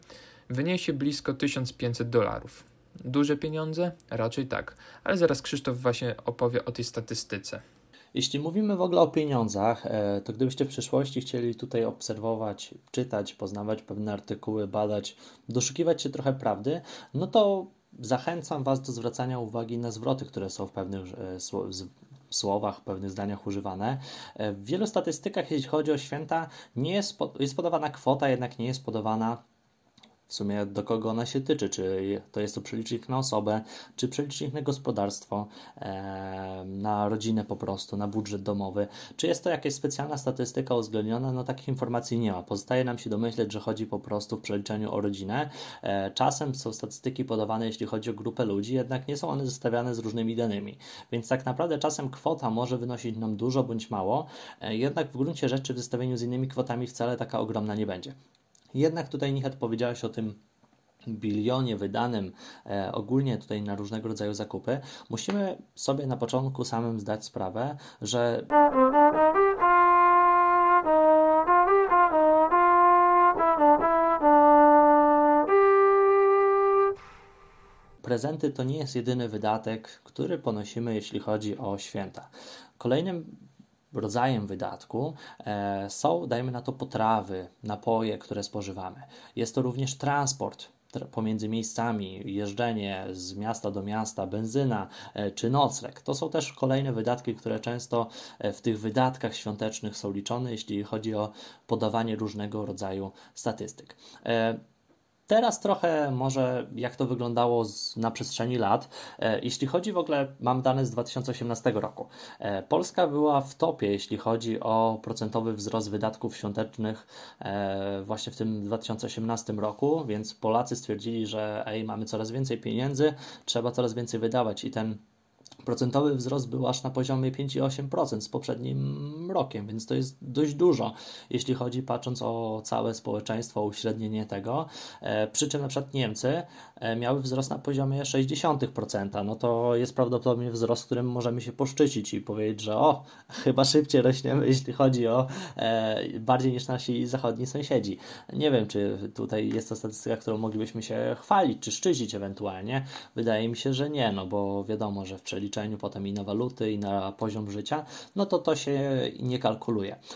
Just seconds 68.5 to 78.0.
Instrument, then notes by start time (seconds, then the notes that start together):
trombone
68.50 D4
68.72 C4
68.91 D4
69.13 D#4
69.34 G4
69.60 F4
70.84 D#4
71.47 F4
71.67 G4
71.90 F4
72.11 D#4
72.50 F4
73.37 E4
73.58 D4
73.80 E4
74.20 D4
75.47 G4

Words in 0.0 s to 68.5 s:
wyniesie blisko 1500 dolarów. Duże pieniądze? Raczej tak, ale zaraz Krzysztof właśnie opowie o tej statystyce. Jeśli mówimy w ogóle o pieniądzach, e, to gdybyście w przyszłości chcieli tutaj obserwować, czytać, poznawać pewne artykuły, badać, doszukiwać się trochę prawdy, no to zachęcam Was do zwracania uwagi na zwroty, które są w pewnych e, słowach, pewnych zdaniach używane. E, w wielu statystykach, jeśli chodzi o święta, nie jest, jest podawana kwota, jednak nie jest podawana w sumie do kogo ona się tyczy, czy to jest to przelicznik na osobę, czy przelicznik na gospodarstwo, na rodzinę po prostu, na budżet domowy, czy jest to jakaś specjalna statystyka uwzględniona, no takich informacji nie ma. Pozostaje nam się domyśleć, że chodzi po prostu w przeliczeniu o rodzinę. E, czasem są statystyki podawane, jeśli chodzi o grupę ludzi, jednak nie są one zestawiane z różnymi danymi, więc tak naprawdę czasem kwota może wynosić nam dużo bądź mało, e, jednak w gruncie rzeczy w zestawieniu z innymi kwotami wcale taka ogromna nie będzie. Jednak tutaj Nichat powiedziałeś o tym bilionie wydanym e, ogólnie tutaj na różnego rodzaju zakupy, musimy sobie na początku samym zdać sprawę, że